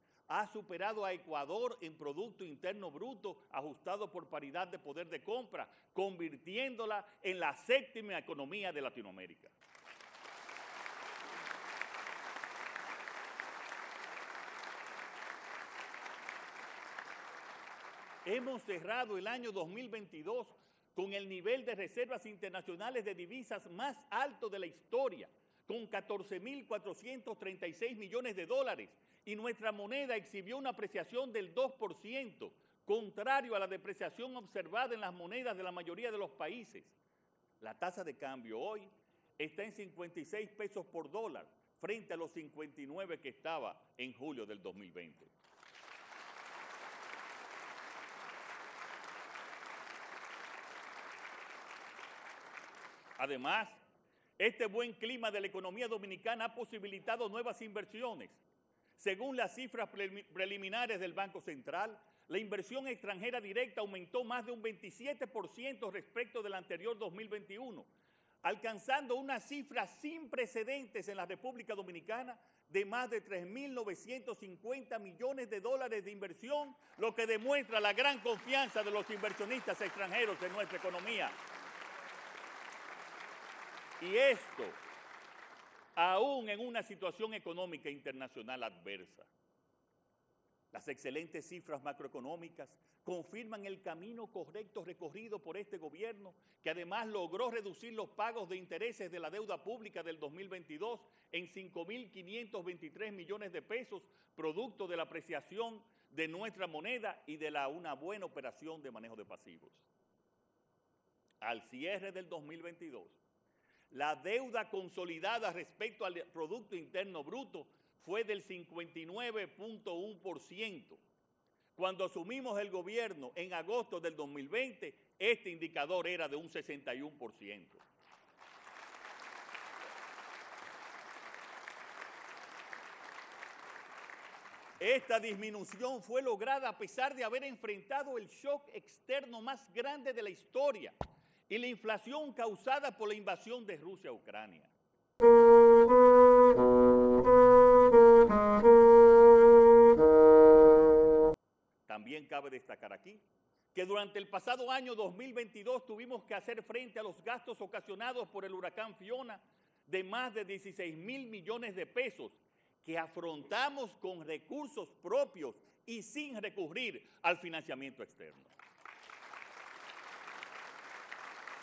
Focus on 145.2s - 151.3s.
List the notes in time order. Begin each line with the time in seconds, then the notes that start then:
145.20 A#3
145.87 B3
146.54 B2
147.23 B3
147.91 A#3
148.28 G#3
148.62 A#3
149.95 D#3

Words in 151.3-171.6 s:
También cabe destacar aquí que durante el pasado año 2022 tuvimos que hacer frente a los gastos ocasionados por el huracán Fiona de más de 16 mil millones de pesos que afrontamos con recursos propios y sin recurrir al financiamiento externo.